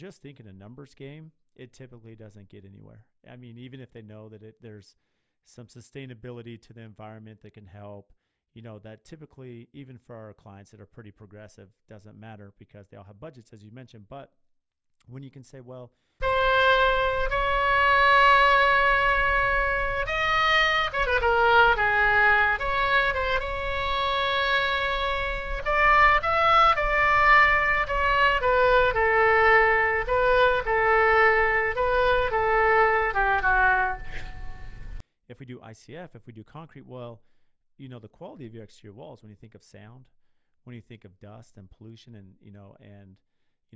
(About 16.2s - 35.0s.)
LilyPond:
\new Staff \with { instrumentName = "oboe" } { \time 4/4 \tempo 4 = 108 c''2 cis''2~ | cis''2. dis''4~ | dis''8 cis''16 b'16 ais'4 gis'4. cis''8~ | cis''8 c''8 cis''2.~ |
cis''4 d''4 e''4 d''4~ | d''4 cis''4 b'4 a'4~ | a'4 b'4 a'2 | b'4 a'4. g'8 fis'4 | }